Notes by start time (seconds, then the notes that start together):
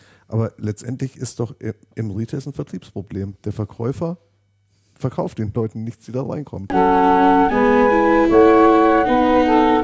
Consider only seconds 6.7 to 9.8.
6.70 F#3 C#4 A4 F#5
7.49 G#3 B3 B4 G#5
7.91 E4
8.28 A3 C#5 F#5
9.05 B3 D#4 B4
9.44 A4